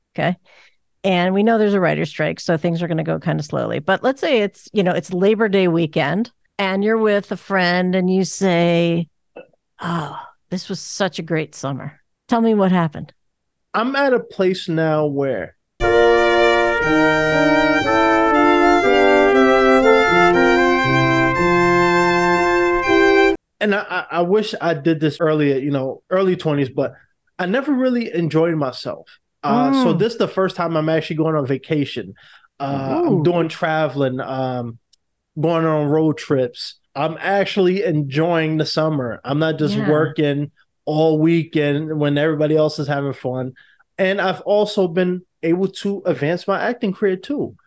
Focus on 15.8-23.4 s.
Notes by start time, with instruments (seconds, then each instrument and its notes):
15.80 tuba A#3, horn F4, trumpet A#4, violin D5
16.81 tuba D#3, horn D#4, violin G5
17.30 tuba D4
17.81 tuba C#4, horn E4, trumpet A4
18.29 tuba D4, horn F4, violin F5
18.82 tuba B3, horn D4, trumpet G4
19.32 tuba C4, horn C4, violin E5
19.81 tuba A3, trumpet A4, violin F5
20.06 tuba F3, horn F4
20.33 tuba C4, trumpet A#4, violin G5
20.57 trumpet C5
20.83 tuba C3, horn E4
21.35 tuba F3, horn F4, violin A5
22.35 tuba F4
22.82 tuba E4, horn G4, violin G5